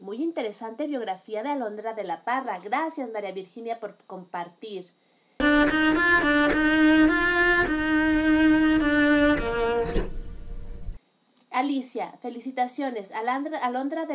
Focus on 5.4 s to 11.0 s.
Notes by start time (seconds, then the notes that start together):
5.40 D4
5.70 D#4
5.95 F4
6.22 D4
6.52 D#4
7.08 F4
7.66 D#4
8.80 D4
9.38 A#3